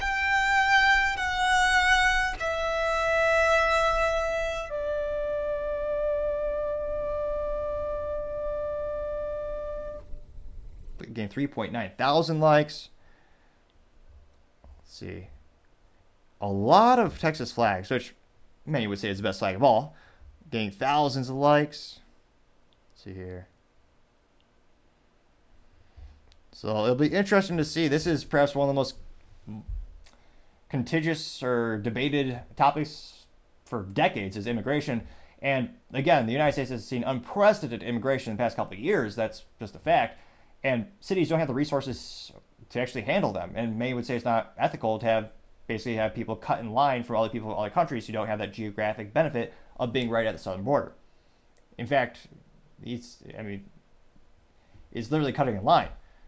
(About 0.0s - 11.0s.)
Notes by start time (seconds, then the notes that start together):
0.00 G5
1.16 F#5
2.39 E5
4.70 D5